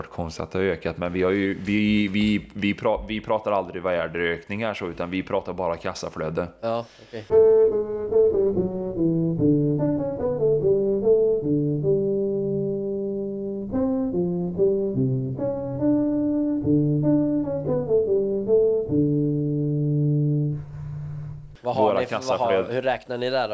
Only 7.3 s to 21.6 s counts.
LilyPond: \new Staff \with { instrumentName = "tuba" } { \time 4/4 \tempo 4 = 145 a4 gis4 a8 g8 fis4 | e4 d4 d'8 cis'8 b8 a8 | g4 a4 d4 g4~ | g2.~ g8 c'8~ |
c'8 f4 g4 c4 cis'8~ | cis'8 d'2 d4 d'8~ | d'8 cis'8 b8 a8 g4 a4 | d1 | }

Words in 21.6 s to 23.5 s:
Vad har Våra ni för, vad har, kassaflöde. hur räknar ni där då?